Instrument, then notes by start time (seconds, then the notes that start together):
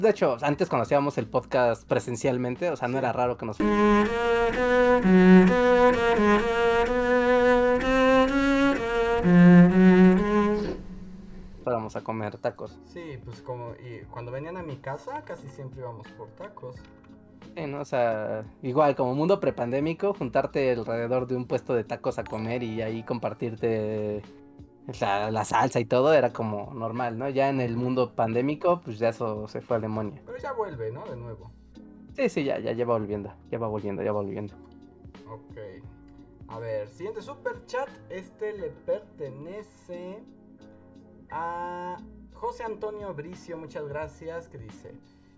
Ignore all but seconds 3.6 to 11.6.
cello
3.60 G#3
4.06 A#3
4.55 B3
5.03 F#3
5.48 B3
5.94 A#3
6.16 G#3
6.39 A#3
6.86 B3
7.81 C4
8.29 C#4
8.76 A#3
9.23 F3
9.69 F#3
10.16 G#3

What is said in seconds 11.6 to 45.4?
fuéramos a comer tacos. Sí, pues como, y cuando venían a mi casa casi siempre íbamos por tacos. O sea, igual como mundo prepandémico, juntarte alrededor de un puesto de tacos a comer y ahí compartirte la, salsa y todo era como normal, ¿no? Ya en el mundo pandémico, pues ya eso se fue al demonio. Pero ya vuelve, ¿no? De nuevo. Sí, sí, ya, ya, ya va volviendo, ya va volviendo, ya va volviendo. Ok. A ver, siguiente super chat. Este le pertenece a José Antonio Bricio, muchas gracias, que dice...